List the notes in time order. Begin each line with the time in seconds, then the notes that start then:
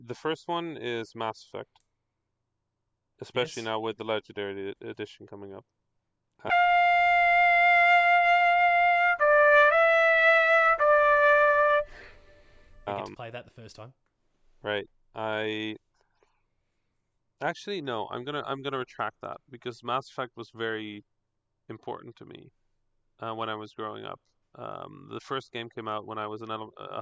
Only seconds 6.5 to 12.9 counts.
6.50 F5
9.19 D5
9.70 E5
10.78 D5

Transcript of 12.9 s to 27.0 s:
get to Um, play that the first time. Right. I actually no. I'm gonna I'm gonna retract that because Mass Effect was very important to me uh, when I was growing up. Um, the first game came out when I was an a